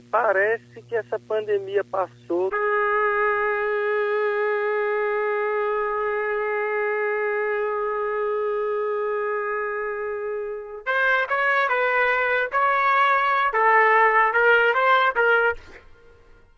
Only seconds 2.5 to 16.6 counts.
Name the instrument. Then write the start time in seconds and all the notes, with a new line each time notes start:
trumpet
2.51 G#4
10.86 C5
11.28 C#5
11.68 B4
12.52 C#5
13.53 A4
14.33 A#4
14.74 C5
15.15 A#4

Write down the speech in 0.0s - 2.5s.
parece que essa pandemia passou,